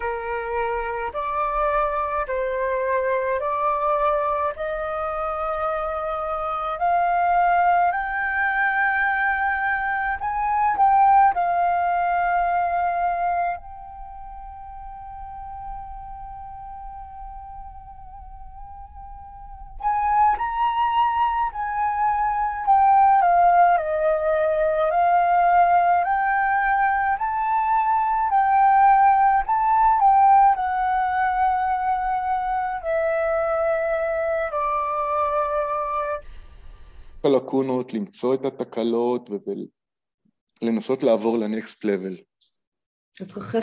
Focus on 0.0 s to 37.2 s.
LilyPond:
\new Staff \with { instrumentName = "flute" } { \time 4/4 \tempo 4 = 53 ais'4 d''4 c''4 d''4 | dis''2 f''4 g''4~ | g''4 gis''8 g''8 f''2 | g''1~ |
g''4. gis''8 ais''4 gis''4 | g''8 f''8 dis''4 f''4 g''4 | a''4 g''4 a''8 g''8 fis''4~ | fis''4 e''4. d''4. | }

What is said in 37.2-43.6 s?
הלקונות, למצוא את התקלות ולנסות לעבור לנקסט לבל. אז אחרי